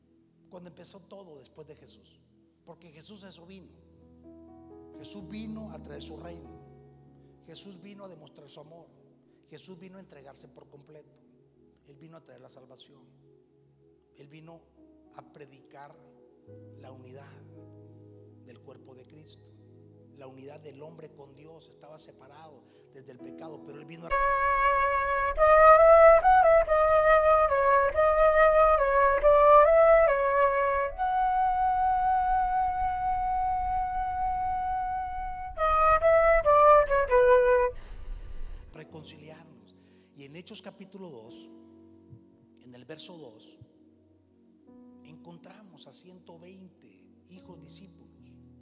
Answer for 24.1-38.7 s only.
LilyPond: \new Staff \with { instrumentName = "flute" } { \time 4/4 \tempo 4 = 141 cis''2. dis''4 | e''4 fis''8 e''8 dis''2 | cis''4 dis''2 cis''4 | d''4 e''4 cis''2 |
fis''1~ | fis''1~ | fis''2. dis''4 | e''4 d''4 cis''8 b'4. | }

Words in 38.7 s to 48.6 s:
reconciliarnos. Y en Hechos capítulo 2, en el verso 2, encontramos a 120 hijos discípulos.